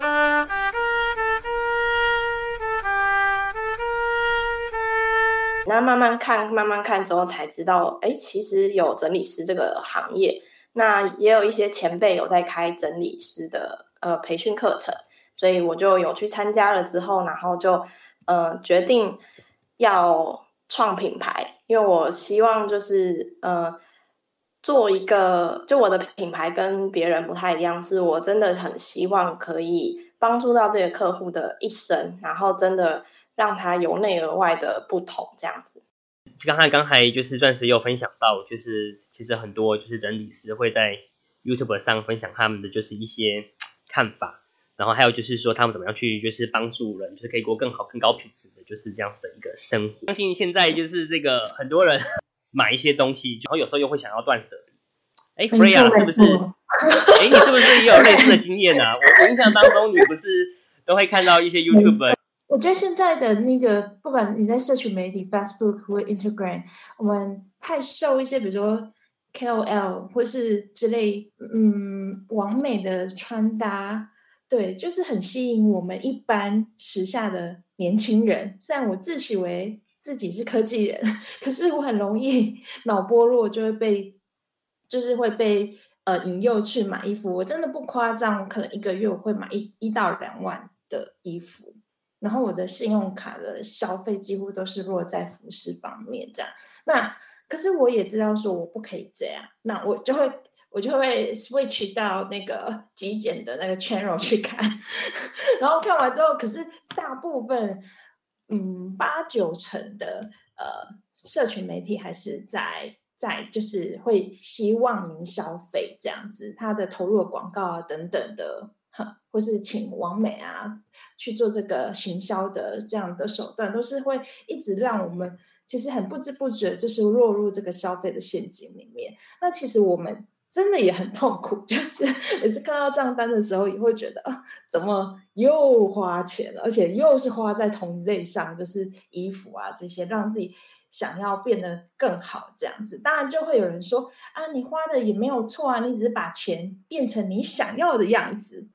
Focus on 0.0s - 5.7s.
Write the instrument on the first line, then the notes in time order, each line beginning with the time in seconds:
oboe
0.00 D4
0.48 G4
0.72 A#4
1.16 A4
1.43 A#4
2.59 A4
2.83 G4
3.54 A4
3.78 A#4
4.71 A4